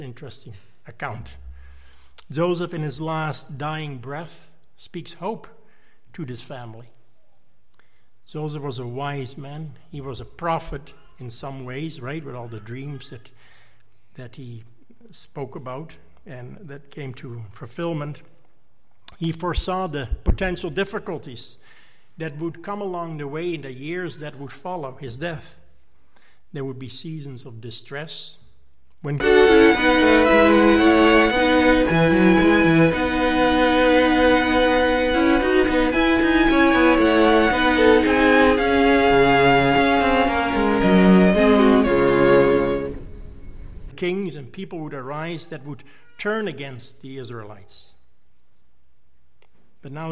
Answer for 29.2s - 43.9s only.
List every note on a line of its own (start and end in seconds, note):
29.20 29.47 D4
29.20 29.49 F#4
29.20 29.74 A4
29.20 30.24 F#5
29.47 29.74 C#4
29.47 29.75 E4
29.74 30.00 B3
29.74 30.26 D#4
29.74 30.78 B4
30.00 30.27 A3
30.24 31.32 E4
30.24 30.51 E5
30.31 30.79 G#3
30.52 31.84 F#5
30.78 31.30 A3
30.78 31.30 C#5
31.30 31.83 B3
31.30 31.88 D#4
31.30 36.47 B4
31.86 32.11 E3
31.86 32.91 E4
31.86 32.91 G#5
32.11 32.37 F#3
32.40 32.65 G#3
32.65 32.91 E3
32.91 35.14 B3
32.91 35.13 D#4
32.91 35.91 F#5
35.13 35.41 C#4
35.13 35.40 E4
35.41 35.67 D#4
35.41 35.66 F#4
35.66 35.93 B3
35.66 35.92 D#4
35.91 36.19 E4
35.91 37.51 E4
35.91 36.96 G#5
36.22 36.48 D#4
36.49 36.73 C#4
36.49 37.53 C#5
36.73 36.98 B3
36.98 37.50 A3
36.98 38.05 F#5
37.50 38.03 B3
37.50 38.56 D#4
37.50 37.77 B4
37.77 38.02 A4
38.02 38.57 C4
38.02 40.26 G#4
38.02 38.57 G#5
38.57 41.34 C#4
38.57 39.10 C#4
38.57 40.80 F5
39.10 39.76 C#3
39.76 40.01 C#4
40.01 40.27 C4
40.27 40.53 A#3
40.27 41.32 A#4
40.55 40.81 G#3
40.80 41.33 F#3
40.80 41.83 D#5
41.33 41.86 G#3
41.33 41.86 C4
41.33 41.58 G#4
41.58 41.84 F#4
41.83 42.91 C#3
41.83 42.92 G#3
41.83 42.89 F4
41.83 42.88 C#5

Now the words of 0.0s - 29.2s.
an interesting account. Joseph, in his last dying breath, speaks hope to this family. Joseph was a wise man. He was a prophet in some ways, right, with all the dreams that, that he spoke about and that came to fulfillment. He foresaw the potential difficulties that would come along the way in the years that would follow his death. There would be seasons of distress, when